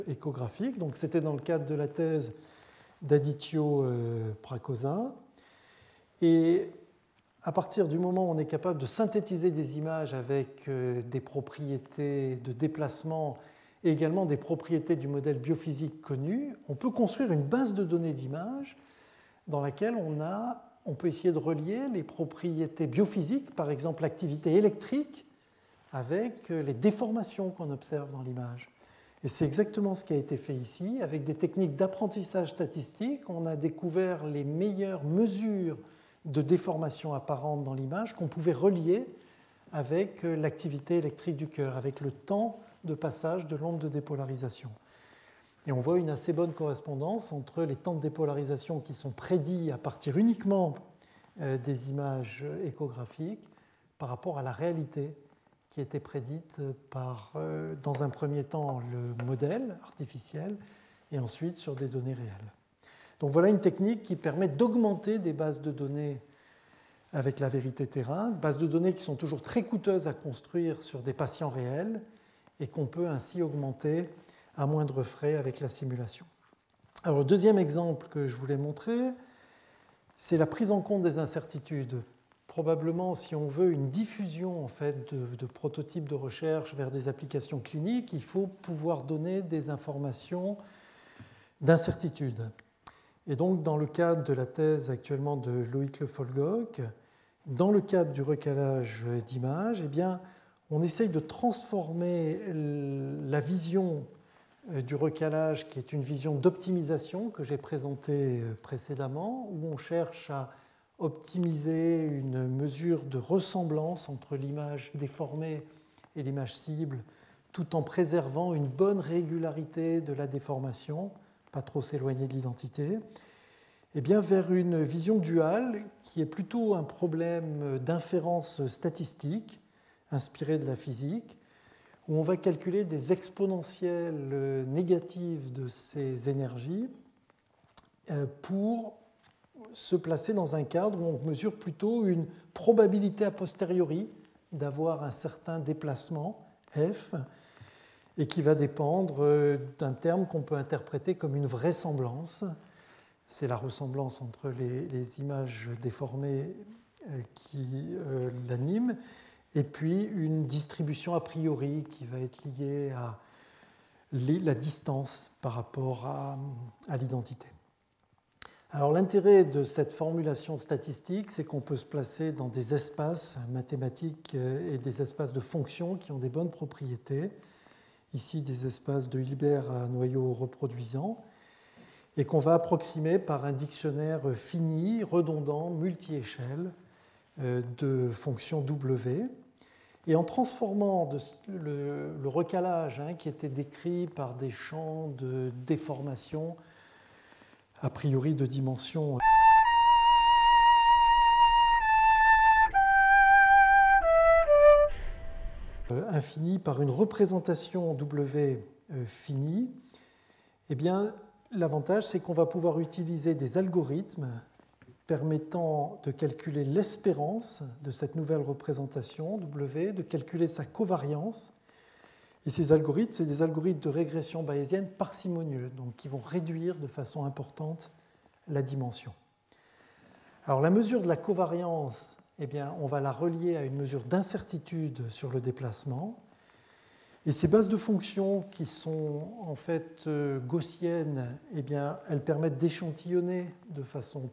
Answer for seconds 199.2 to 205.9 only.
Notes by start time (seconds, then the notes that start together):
199.20 A5
199.64 A#5
201.80 A5
202.73 G5
204.01 E5
204.46 D5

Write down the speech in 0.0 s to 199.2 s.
échographique. Donc c'était dans le cadre de la thèse d'Adityo euh, Prakosa. Et à partir du moment où on est capable de synthétiser des images avec euh, des propriétés de déplacement et également des propriétés du modèle biophysique connu, on peut construire une base de données d'images dans laquelle on peut essayer de relier les propriétés biophysiques, par exemple l'activité électrique, avec les déformations qu'on observe dans l'image. Et c'est exactement ce qui a été fait ici. Avec des techniques d'apprentissage statistique, on a découvert les meilleures mesures de déformation apparente dans l'image qu'on pouvait relier avec l'activité électrique du cœur, avec le temps de passage de l'onde de dépolarisation. Et on voit une assez bonne correspondance entre les temps de dépolarisation qui sont prédits à partir uniquement euh, des images échographiques par rapport à la réalité qui était prédite par, euh, dans un premier temps, le modèle artificiel et ensuite sur des données réelles. Donc voilà une technique qui permet d'augmenter des bases de données avec la vérité terrain, bases de données qui sont toujours très coûteuses à construire sur des patients réels et qu'on peut ainsi augmenter à moindre frais avec la simulation. Alors, le deuxième exemple que je voulais montrer, c'est la prise en compte des incertitudes. Probablement, si on veut une diffusion en fait, de, prototypes de recherche vers des applications cliniques, il faut pouvoir donner des informations d'incertitude. Et donc, dans le cadre de la thèse actuellement de Loïc Le Folgoc, dans le cadre du recalage d'images, eh bien, on essaye de transformer la vision euh, du recalage, qui est une vision d'optimisation que j'ai présentée euh, précédemment, où on cherche à optimiser une mesure de ressemblance entre l'image déformée et l'image cible, tout en préservant une bonne régularité de la déformation, pas trop s'éloigner de l'identité, eh bien vers une vision duale qui est plutôt un problème d'inférence statistique inspiré de la physique, où on va calculer des exponentielles négatives de ces énergies euh, pour se placer dans un cadre où on mesure plutôt une probabilité a posteriori d'avoir un certain déplacement f et qui va dépendre euh, d'un terme qu'on peut interpréter comme une vraisemblance. C'est la ressemblance entre les, images déformées qui l'animent et puis une distribution a priori qui va être liée à la distance par rapport à, l'identité. Alors l'intérêt de cette formulation statistique, c'est qu'on peut se placer dans des espaces mathématiques euh, et des espaces de fonctions qui ont des bonnes propriétés. Ici, des espaces de Hilbert à noyau reproduisant, et qu'on va approximer par un dictionnaire fini, redondant, multi-échelle euh, de fonctions W. Et en transformant le, recalage hein, qui était décrit par des champs de déformation a priori de dimension